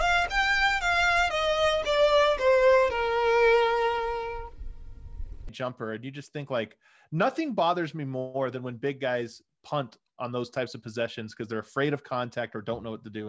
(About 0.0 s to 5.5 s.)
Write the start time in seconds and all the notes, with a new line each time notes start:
0.00 F5
0.30 G5
0.80 F5
1.30 D#5
1.85 D5
2.38 C5
2.90 A#4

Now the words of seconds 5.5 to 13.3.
jumper. And you just think like nothing bothers me more than when big guys punt on those types of possessions because they're afraid of contact or don't know what to do.